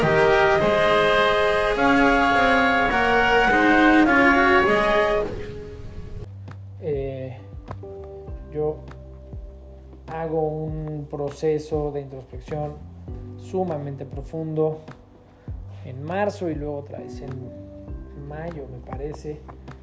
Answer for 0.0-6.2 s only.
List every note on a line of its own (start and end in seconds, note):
0.00 0.60 D#3
0.00 0.59 G4
0.00 0.59 A#4
0.00 1.73 D#5
0.59 1.75 G#3
0.59 2.89 G#4
0.59 1.75 C5
1.75 2.33 C#4
1.75 3.50 C#5
1.75 2.90 F5
2.34 2.91 C4
2.90 3.47 A#3
2.90 3.49 A#4
2.90 4.04 F#5
3.47 4.04 G#3
3.47 4.07 D#4
3.47 4.07 C5
4.04 4.62 C#4
4.04 4.35 F4
4.04 5.22 C#5
4.04 4.62 F5
4.35 4.63 F#4
4.63 5.24 G#3
4.63 5.21 G#4
4.63 5.24 D#5